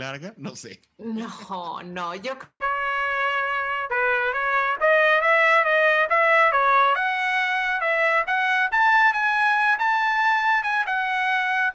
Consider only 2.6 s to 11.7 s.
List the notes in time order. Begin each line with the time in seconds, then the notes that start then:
2.60 C#5
3.90 B4
4.33 C#5
4.80 D#5
5.21 E5
5.64 D#5
6.09 E5
6.52 C#5
6.95 F#5
7.81 E5
8.26 F#5
8.71 A5
9.13 G#5
9.78 A5
10.63 G#5
10.86 F#5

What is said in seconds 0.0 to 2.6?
larga, no sé. No, no, yo